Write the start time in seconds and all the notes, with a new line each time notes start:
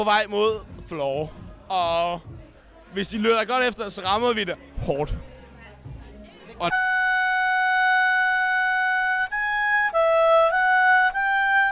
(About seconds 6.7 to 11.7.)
6.70 F#5
9.30 G#5
9.92 E5
10.51 F#5
11.13 G5